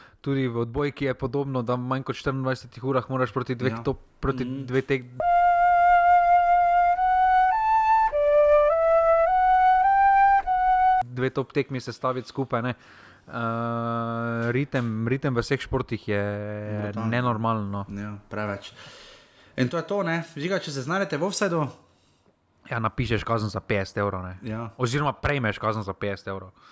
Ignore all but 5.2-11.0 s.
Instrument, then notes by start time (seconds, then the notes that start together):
flute
5.20 F5
6.95 F#5
7.51 A5
8.12 D5
8.69 E5
9.26 F#5
9.83 G5
10.44 F#5